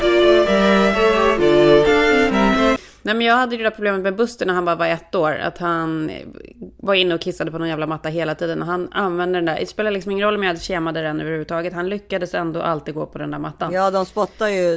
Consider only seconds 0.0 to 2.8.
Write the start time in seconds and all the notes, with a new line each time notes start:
0.00 A#3 F4 D5
0.22 A3
0.46 G3 A#4 E5
0.92 A3 A4 C#5
1.14 G4
1.36 D3 F4 A4 D5
1.84 D4 F5
2.09 C4
2.30 G3 A#4 E5
2.55 A3 C5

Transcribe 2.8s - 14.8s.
Nej men jag hade ju det där problemet med Buster när han bara var ett år. Att han var inne och kissade på någon jävla matta hela tiden. Och han använde den där. Det spelar liksom ingen roll om jag kemade den överhuvudtaget. Han lyckades ändå alltid gå på den där mattan. Ja, de spottar ju.